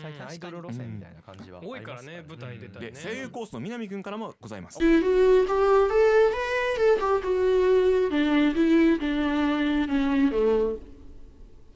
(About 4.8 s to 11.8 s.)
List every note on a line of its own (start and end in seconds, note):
4.80 5.01 E4
5.01 5.45 F#4
5.48 5.89 G4
5.89 6.33 A4
6.33 6.77 B4
6.77 6.99 A4
6.99 7.21 G4
7.23 8.10 F#4
8.10 8.54 D4
8.55 8.99 E4
9.00 9.88 D4
9.88 10.31 C#4
10.31 10.75 A3